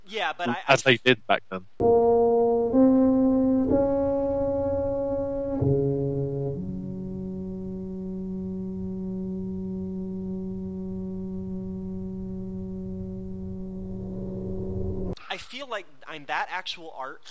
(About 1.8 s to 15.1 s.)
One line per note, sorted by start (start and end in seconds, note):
1.80 2.72 A#3
2.72 3.67 C4
3.69 5.60 C#4
5.60 6.54 C#3
6.54 15.12 F#3